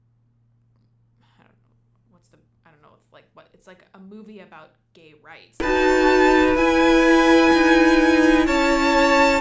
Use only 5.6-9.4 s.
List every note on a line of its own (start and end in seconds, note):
5.60 6.55 D#4
5.60 6.57 F#4
5.60 8.46 B4
5.60 6.56 A5
6.55 7.50 E4
6.55 9.41 E4
6.55 8.47 G#5
7.52 8.47 D#4
8.46 9.41 C#4
8.46 9.41 C#5
8.46 9.41 A5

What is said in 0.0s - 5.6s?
I don't know what's the I don't know if like what it's like a movie about gay rights.